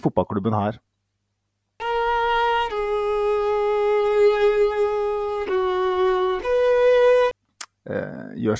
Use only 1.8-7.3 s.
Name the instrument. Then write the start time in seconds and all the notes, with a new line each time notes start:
violin
1.80 A#4
2.70 G#4
5.48 F#4
6.43 B4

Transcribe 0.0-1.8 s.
fotballklubben her